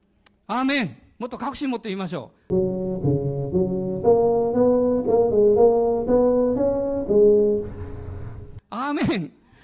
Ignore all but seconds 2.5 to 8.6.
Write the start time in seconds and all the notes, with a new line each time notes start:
2.50 F#3
3.03 C#3
3.52 F#3
4.03 A#3
4.54 B3
5.08 A#3
5.30 G#3
5.56 A#3
6.07 B3
6.55 C#4
7.08 G#3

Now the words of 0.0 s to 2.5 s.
アーメンもっと確信持って言いましょう。